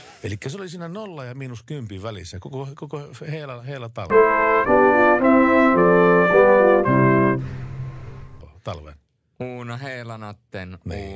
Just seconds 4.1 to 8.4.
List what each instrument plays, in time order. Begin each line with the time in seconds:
4.10 tuba A3, trombone E4, horn A4, trumpet C5
4.65 tuba B3, trombone D4, horn G4, trumpet D5
4.93 horn F4
5.19 trombone C4, tuba C4, horn E4, trumpet E5
5.73 tuba F3, horn A4, trumpet D5
6.32 tuba G3, trombone B3, horn G4
6.59 horn F4
6.83 tuba C3, trombone G3, horn E4, trumpet C5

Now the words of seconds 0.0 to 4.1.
Eli se oli siinä nolla ja miinus kympin välissä koko, koko heillä, heillä